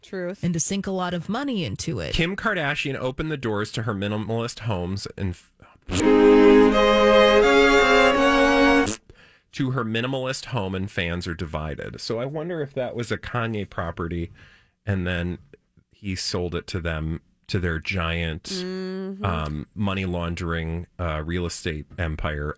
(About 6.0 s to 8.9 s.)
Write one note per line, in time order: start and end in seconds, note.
6.00 7.43 G#3
6.00 6.73 C4
6.00 6.71 D#4
6.00 6.71 G#4
6.71 8.13 G#4
6.71 7.43 C5
6.71 7.41 D#5
7.41 7.78 C#4
7.41 8.86 C#5
7.41 8.12 F5
7.80 8.14 C4
8.13 8.86 A#3
8.13 8.85 C#4
8.13 8.86 F#5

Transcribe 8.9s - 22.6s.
to her minimalist home and fans are divided. So I wonder if that was a Kanye property and then he sold it to them to their giant um, money laundering uh, real estate empire,